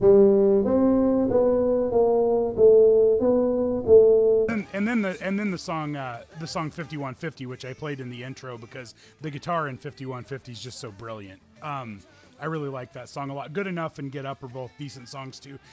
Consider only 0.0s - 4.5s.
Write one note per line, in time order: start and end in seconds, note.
0.00 0.64 G3
0.64 1.28 C4
1.30 1.91 B3
1.91 2.55 A#3
2.56 3.19 A3
3.19 3.83 B3
3.86 4.49 A3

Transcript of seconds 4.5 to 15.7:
then and then the and then the song uh, the song 5150 which I played in the intro because the guitar in 5150 is just so brilliant. Um I really like that song a lot. Good enough and Get Up are both decent songs too.